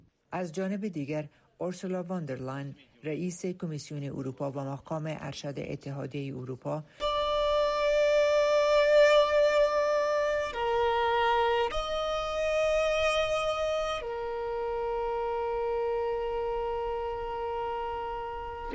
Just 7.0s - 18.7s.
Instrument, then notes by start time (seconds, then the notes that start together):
violin
7.00 D5
10.52 A#4
11.71 D#5
14.02 A#4